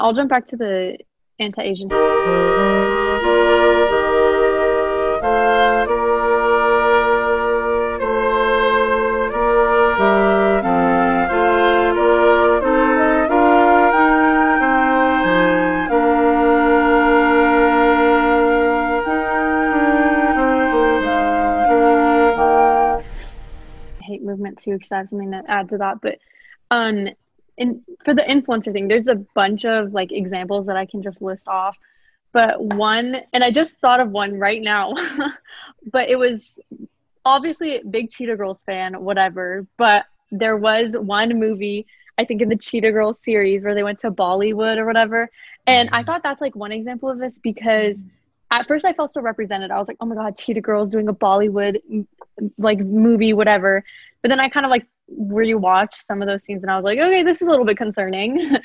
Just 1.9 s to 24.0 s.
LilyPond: <<
  \new Staff \with { instrumentName = "flute" } { \time 4/4 \tempo 4 = 91 dis''2 d''4 dis''4~ | dis''4 f''4 d''2~ | d''4~ d''16 c''2 d''8.~ | d''16 e''4 f''2 d''8.~ |
d''16 c''8 dis''8 f''4 g''4.~ g''16~ | g''16 gis''4 f''2~ f''8.~ | f''2 g''2~ | g''4 f''2 g''4 | }
  \new Staff \with { instrumentName = "oboe" } { \time 4/4 ais'1~ | ais'4 c''4 ais'2~ | ais'4~ ais'16 c''2 ais'8.~ | ais'4~ ais'16 a'4 c''4 ais'8.~ |
ais'16 a'4 ais'2 c''8.~ | c''4~ c''16 ais'2~ ais'8.~ | ais'1 | c''2 ais'2 | }
  \new Staff \with { instrumentName = "clarinet" } { \time 4/4 g'2 f'4 g'4~ | g'4 f'2.~ | f'1~ | f'16 g'4 c'4 f'4.~ f'16~ |
f'16 dis'4 f'4 dis'4.~ dis'16~ | dis'4~ dis'16 d'2~ d'8.~ | d'2 dis'2~ | dis'2 d'4 ais4 | }
  \new Staff \with { instrumentName = "bassoon" } { \time 4/4 dis8 f8 g8 gis8 ais4 dis4~ | dis4 a4 ais2~ | ais4~ ais16 a2 ais8.~ | ais16 g4 f4 a4 ais8.~ |
ais16 c'4 d'4 dis'4 c'8.~ | c'16 f4 ais2~ ais8.~ | ais2 dis'4 d'4 | c'8 ais8 gis4 ais4 dis4 | }
>>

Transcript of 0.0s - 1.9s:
I'll jump back to the anti-Asian